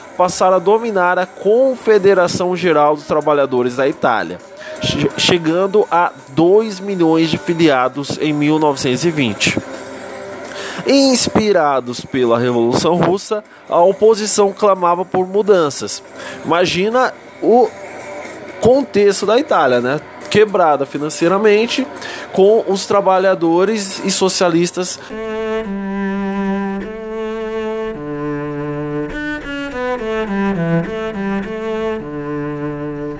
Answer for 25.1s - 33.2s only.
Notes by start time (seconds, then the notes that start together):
25.10 A3
25.64 G3
26.83 A3
27.95 D3
29.11 D4
29.44 C#4
29.72 B3
29.99 A3
30.27 G3
30.55 E3
30.86 A3
31.14 G3
31.44 A3
32.00 D3